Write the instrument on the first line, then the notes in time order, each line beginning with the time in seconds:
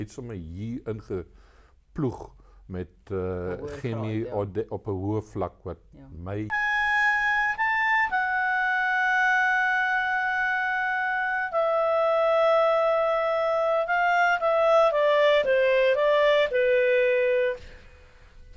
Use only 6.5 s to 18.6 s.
clarinet
6.50 G#5
7.57 A5
8.10 F#5
11.51 E5
13.86 F5
14.39 E5
14.91 D5
15.44 C5
15.95 D5
16.51 B4